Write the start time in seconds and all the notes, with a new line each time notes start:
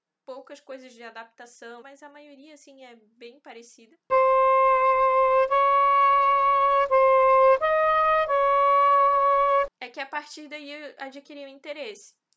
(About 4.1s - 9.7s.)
4.10 C5
5.48 C#5
6.89 C5
7.60 D#5
8.26 C#5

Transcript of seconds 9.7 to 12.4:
É que a partir daí eu adquiri um interesse.